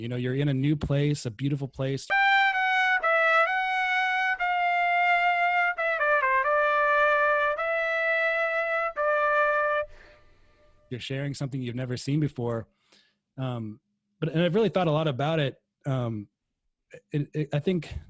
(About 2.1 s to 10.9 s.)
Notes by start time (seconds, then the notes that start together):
2.10 G5
2.53 F#5
3.02 E5
3.46 F#5
4.39 F5
5.77 E5
5.98 D5
6.21 C5
6.43 D5
7.57 E5
8.96 D5